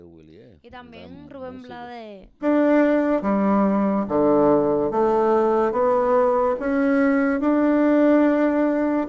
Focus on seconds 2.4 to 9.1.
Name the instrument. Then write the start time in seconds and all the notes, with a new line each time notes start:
bassoon
2.41 D4
3.22 G3
4.08 D3
4.91 A3
5.71 B3
6.59 C#4
7.40 D4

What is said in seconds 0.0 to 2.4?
Willy es. Y también Rubén Blade